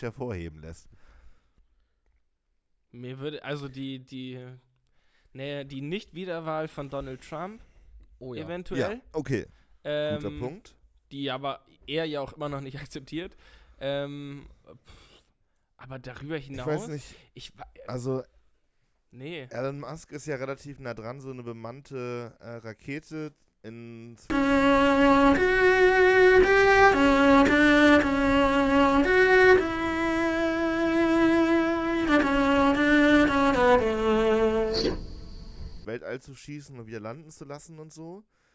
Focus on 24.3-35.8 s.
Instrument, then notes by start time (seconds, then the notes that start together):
cello
24.30 C#4
25.36 F#4
26.43 G4
26.93 C#4
27.48 D4
28.02 C#4
29.04 F#4
29.58 E4
32.08 D4
32.22 C#4
32.75 D4
33.28 C#4
33.54 B3
33.79 A3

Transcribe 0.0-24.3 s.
hervorheben lässt? Mir würde, also die, die, ne, die Nicht-Wiederwahl von Donald Trump Oh ja. eventuell. okay, ähm, guter Punkt. Die aber er ja auch immer noch nicht akzeptiert. Ähm, pff, aber darüber Ich hinaus. weiß nicht, Ich also nee. Elon Musk ist ja relativ nah dran, so eine bemannte äh, Rakete ins